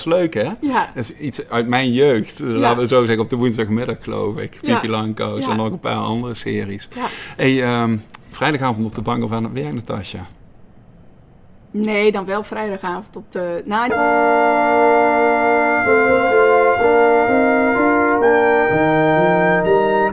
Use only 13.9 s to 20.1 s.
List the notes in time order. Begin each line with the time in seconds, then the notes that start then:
13.90 A#3 D4 A#4 F5
15.84 A3 C4 C5
16.08 A#3
16.28 A3 F4
16.78 A#3 D4 A#4
17.27 C4 D#4
17.74 D4 F4
18.19 A#3 D4 G5
18.69 D#3 D#4
19.15 F3
19.64 G3 A#5